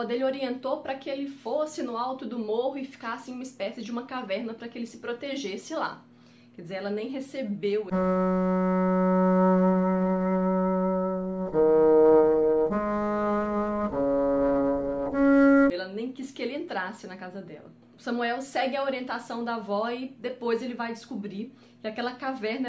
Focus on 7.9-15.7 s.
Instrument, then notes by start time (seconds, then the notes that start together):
bassoon
7.91 F#3
11.52 D#3
12.69 G#3
13.90 C#3
15.11 C#4